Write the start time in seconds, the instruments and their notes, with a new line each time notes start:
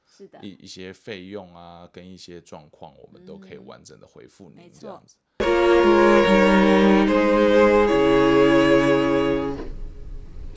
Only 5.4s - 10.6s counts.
5.40 cello A#3, viola F4, violin A#4 C#5
5.83 cello G#3
6.26 cello G3, viola D#4
7.06 cello G#3, violin G#4 C5
7.86 cello C#3, viola E4, violin C#5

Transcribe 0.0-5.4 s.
是的一，一些费用啊，跟一些状况，我们都可以完整的回复您嗯这样子。